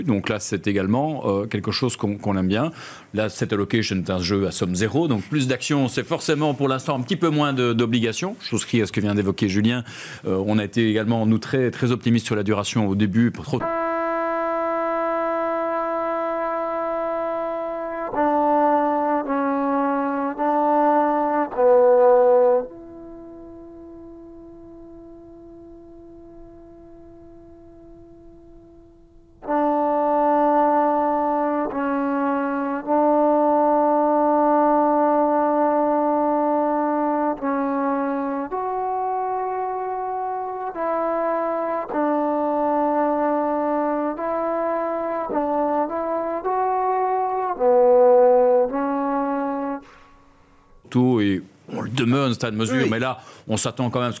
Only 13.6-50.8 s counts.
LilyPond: \new Staff \with { instrumentName = "trombone" } { \time 4/4 \tempo 4 = 53 e'1 | d'4 cis'4 d'4 b4 | e'1~ | e'2 d'2 |
cis'4 d'2.~ | d'4 cis'4 fis'2 | e'4 d'2 e'4 | d'8 e'8 fis'4 b4 cis'4 | }